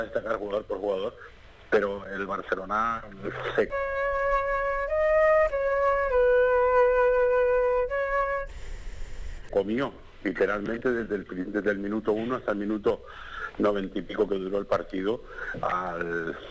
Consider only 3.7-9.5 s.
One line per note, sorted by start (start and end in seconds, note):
3.70 4.88 C#5
4.88 5.48 D#5
5.50 6.10 C#5
6.10 7.88 B4
7.88 8.48 C#5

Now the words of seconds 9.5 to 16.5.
comió literalmente desde el, minuto uno hasta el minuto noventa y pico que duró el partido al,